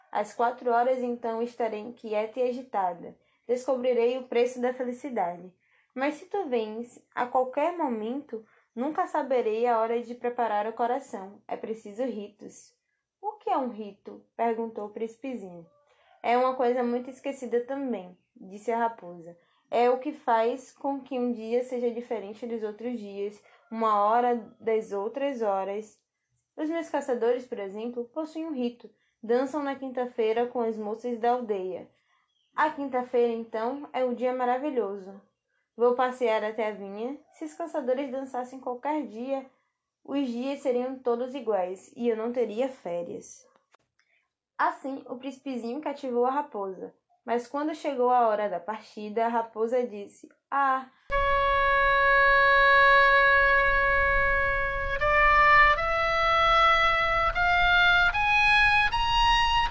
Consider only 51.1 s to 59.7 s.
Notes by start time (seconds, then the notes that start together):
51.10 C#5
55.00 D5
55.76 E5
57.34 F5
58.12 G#5
58.91 A#5